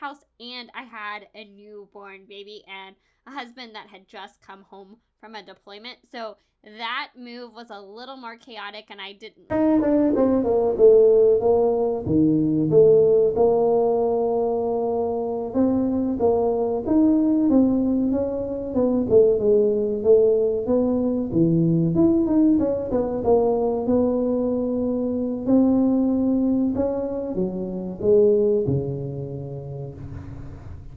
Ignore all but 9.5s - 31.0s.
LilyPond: \new Staff \with { instrumentName = "tuba" } { \time 4/4 \tempo 4 = 94 dis'8 d'8 c'8 ais8 a4 ais4 | dis4 a4 ais2~ | ais4. c'4 ais4 dis'8~ | dis'8 c'4 cis'4 b8 a8 gis8~ |
gis8 a4 b4 e4 e'8 | dis'8 cis'8 b8 ais4 b4.~ | b4 c'2 cis'4 | fis4 gis4 cis2 | }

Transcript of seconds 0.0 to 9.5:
house, and I had a newborn baby and a husband that had just come home from a deployment. So that move was a little more chaotic, and I didn't